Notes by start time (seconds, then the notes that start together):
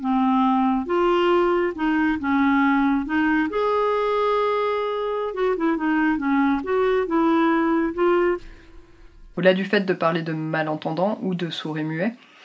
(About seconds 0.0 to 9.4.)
0.00 C4
0.86 F4
1.75 D#4
2.19 C#4
3.05 D#4
3.49 G#4
5.34 F#4
5.57 E4
5.76 D#4
6.17 C#4
6.63 F#4
7.06 E4
7.94 F4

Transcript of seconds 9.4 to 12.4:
Au-delà du fait de parler de malentendants ou de sourds et muets,